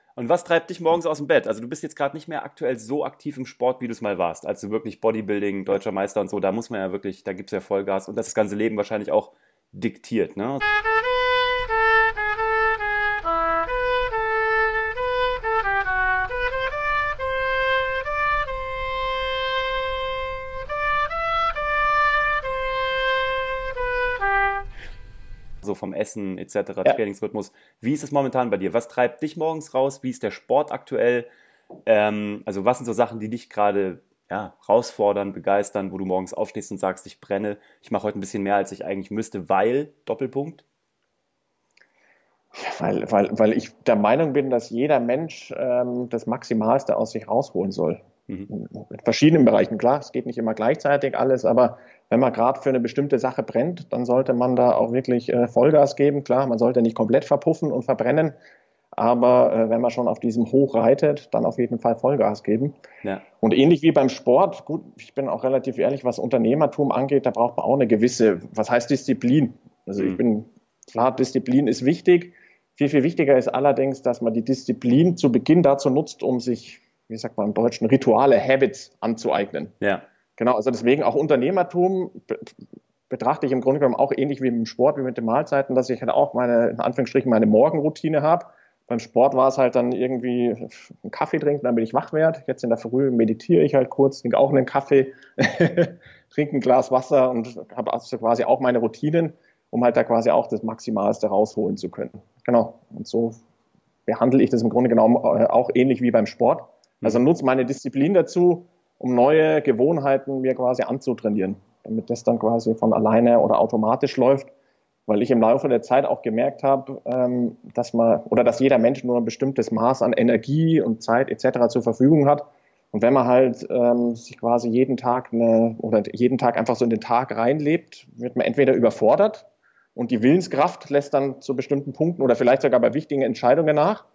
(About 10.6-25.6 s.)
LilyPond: \new Staff \with { instrumentName = "oboe" } { \time 4/4 \tempo 4 = 137 gis'8 a'8 b'4. a'4 gis'8 | a'4 gis'4 e'4 b'4 | a'2 b'4 a'8 g'8 | fis'4 b'8 c''8 d''4 c''4~ |
c''4 d''4 c''2~ | c''2. d''4 | e''4 d''2 c''4~ | c''2 b'4 g'4 | }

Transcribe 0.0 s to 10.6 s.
Und was treibt dich morgens aus dem Bett? Also du bist jetzt gerade nicht mehr aktuell so aktiv im Sport, wie du es mal warst. Also wirklich Bodybuilding, deutscher Meister und so, da muss man ja wirklich, da gibt es ja Vollgas und das, das ganze Leben wahrscheinlich auch diktiert, ne?